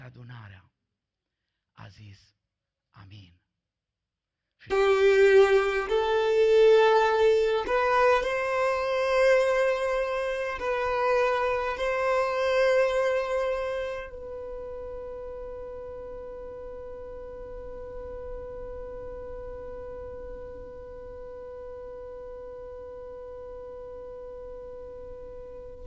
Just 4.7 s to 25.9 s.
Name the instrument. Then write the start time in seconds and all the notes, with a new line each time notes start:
violin
4.70 G4
5.88 A4
7.67 B4
8.23 C5
10.59 B4
11.77 C5
14.10 B4